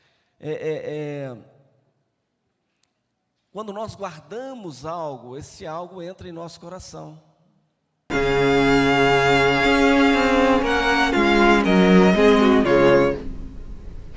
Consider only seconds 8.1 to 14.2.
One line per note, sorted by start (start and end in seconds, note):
8.10 9.64 C#3
8.10 12.13 C#4
8.10 10.62 G#4
8.10 10.63 F5
9.64 10.13 C#4
10.13 10.61 C4
10.61 11.12 A#3
10.61 11.12 A#4
10.61 11.12 F#5
11.12 11.65 G#3
11.12 11.62 F4
11.12 11.63 F5
11.63 12.14 F#3
11.63 12.14 A#4
11.63 12.65 D#5
12.14 12.63 G#3
12.14 12.64 C4
12.14 12.41 G#4
12.41 12.64 F#4
12.63 13.13 C#3
12.63 13.16 G#3
12.63 13.14 F4
12.63 13.15 C#5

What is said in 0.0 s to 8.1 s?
é, é, é quando nós guardamos algo, esse algo entra em nosso coração.